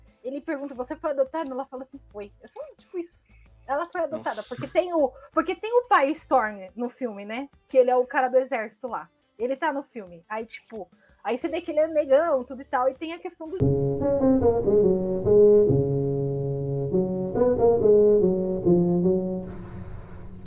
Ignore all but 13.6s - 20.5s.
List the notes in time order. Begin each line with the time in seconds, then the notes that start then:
13.60 C#3
14.00 C#4
14.20 C4
14.41 A#3
14.65 G#3
14.82 F#3
15.25 G#3
15.68 C#3
16.91 F#3
17.35 B3
17.58 A#3
17.81 G#3
18.20 F#3
18.65 F3
19.02 F#3